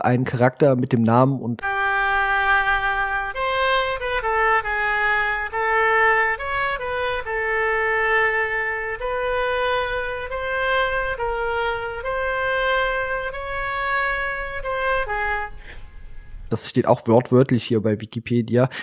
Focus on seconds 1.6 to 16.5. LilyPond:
\new Staff \with { instrumentName = "oboe" } { \time 4/4 \tempo 4 = 138 g'1 | c''4. b'8 a'4 gis'4~ | gis'4 a'2 cis''4 | b'4 a'2.~ |
a'4 b'2. | c''2 ais'2 | c''2. cis''4~ | cis''2 c''4 gis'4 | }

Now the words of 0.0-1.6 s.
einen Charakter mit dem Namen und